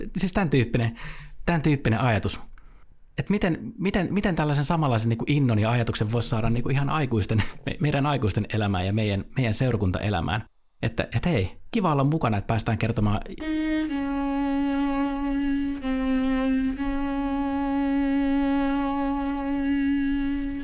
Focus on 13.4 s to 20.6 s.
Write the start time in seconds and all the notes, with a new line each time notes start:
13.40 D#4
13.89 C#4
15.81 C4
16.77 C#4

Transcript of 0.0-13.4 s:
siis tämän tyyppinen, tämän tyyppinen ajatus että miten, miten, miten tällaisen samanlaisen niin kuin innon ja ajatuksen voisi saada niin kuin ihan aikuisten, meidän aikuisten elämään ja meidän, meidän seurakuntaelämään. Että, että hei, kiva olla mukana, että päästään kertomaan